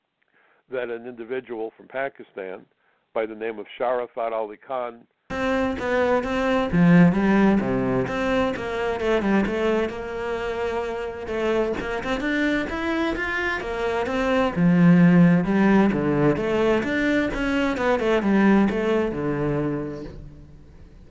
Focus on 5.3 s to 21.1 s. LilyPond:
\new Staff \with { instrumentName = "cello" } { \time 4/4 \tempo 4 = 130 c'4 b4 c'4 f4 | g4 c4 c'4 ais4 | a8 g8 a4 ais2~ | ais4 a4 ais8 c'8 d'4 |
e'4 f'4 ais4 c'4 | f2 g4 d4 | a4 d'4 cis'4 b8 a8 | g4 a4 d2 | }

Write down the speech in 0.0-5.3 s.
that an individual from Pakistan by the name of Sharafat Ali Khan